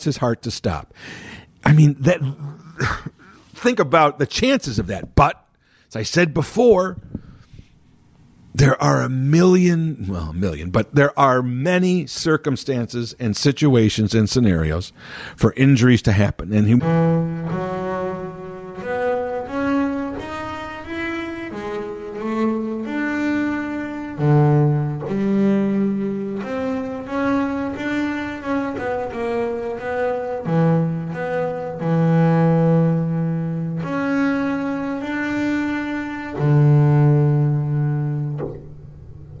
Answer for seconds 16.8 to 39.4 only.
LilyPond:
\new Staff \with { instrumentName = "double bass" } { \time 4/4 \tempo 4 = 89 e4 fis2 b4 | cis'4 dis'4 e'4 gis4 | a4 d'2 d4~ | d16 g2 c'4 cis'8.~ |
cis'16 d'4 cis'8 b8 ais4 b8.~ | b16 e4 b4 e4.~ e16~ | e4~ e16 cis'4.~ cis'16 d'4~ | d'4 d2. | }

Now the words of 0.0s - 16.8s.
his heart to stop. I mean that think about the chances of that. But as i said before there are a million, well, a million, but there are many circumstances and situations and scenarios for injuries to happen. And